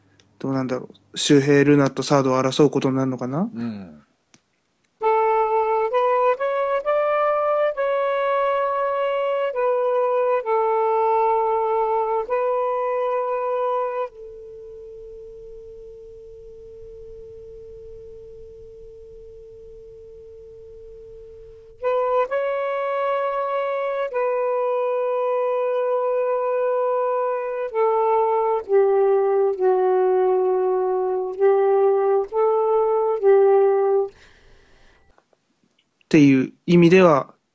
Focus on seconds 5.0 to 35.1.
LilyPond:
\new Staff \with { instrumentName = "saxophone" } { \time 4/4 \tempo 4 = 66 a'4 b'8 cis''8 d''4 cis''4~ | cis''4 b'4 a'2 | b'2 a'2~ | a'1~ |
a'2~ a'8 b'8 cis''4~ | cis''4 b'2.~ | b'4 a'4 g'4 fis'4~ | fis'4 g'4 a'4 g'4 | }